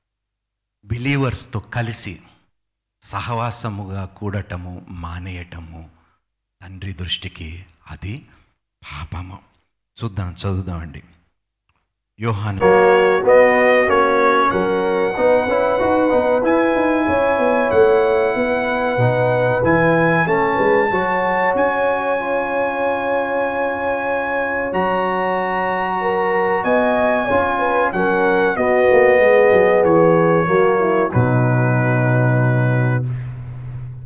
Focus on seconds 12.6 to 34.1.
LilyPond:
<<
  \new Staff \with { instrumentName = "trumpet" } { \time 4/4 \tempo 4 = 94 cis''4 dis''4 cis''4 fis''4~ | fis''2 gis''2 | fis''2. gis''4 | a''2 gis''2~ |
gis''2. ais''4~ | ais''2 gis''2 | fis''4 dis''2 cis''4~ | cis''4 b'2. | }
  \new Staff \with { instrumentName = "horn" } { \time 4/4 fis'2. ais'4 | b'2. cis''4~ | cis''4 b'2. | a'8 b'8 cis''2.~ |
cis''1~ | cis''4 ais'4 dis''4 cis''8 b'8 | ais'4 fis'4 gis'2 | fis'8 e'8 dis'2. | }
  \new Staff \with { instrumentName = "trombone" } { \time 4/4 ais4 b4 cis'2 | dis'8 e'8 fis'8 dis'8 e'2~ | e'2 dis'4 e'4 | cis'4 fis'2 f'4~ |
f'2. fis'4~ | fis'2. f'4 | cis'4 b2. | ais4 fis2. | }
  \new Staff \with { instrumentName = "tuba" } { \time 4/4 fis4 b4 ais4 fis4 | b8 cis'8 dis'8 b8 e'8 dis'8 cis'8 b8 | a4 b4 b,4 e4 | a8 gis8 fis4 cis'2~ |
cis'2. fis4~ | fis2 b4 cis'4 | fis4 b8 ais8 gis8 fis8 e4 | fis4 b,2. | }
>>